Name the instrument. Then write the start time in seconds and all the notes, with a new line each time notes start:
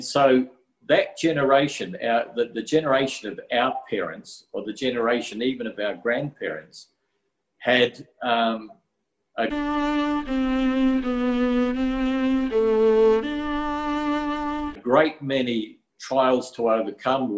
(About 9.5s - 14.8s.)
viola
9.50 D4
10.27 C4
11.03 B3
11.74 C4
12.51 A3
13.22 D4